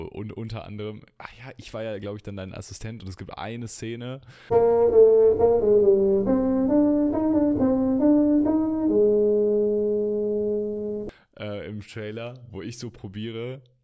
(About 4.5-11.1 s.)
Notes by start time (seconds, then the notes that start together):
4.51 A#3
4.91 A3
5.38 A#3
5.60 G#3
5.81 G3
6.26 C4
6.68 D4
7.13 D#4
7.33 D4
7.59 C4
7.99 D4
8.45 D#4
8.88 G#3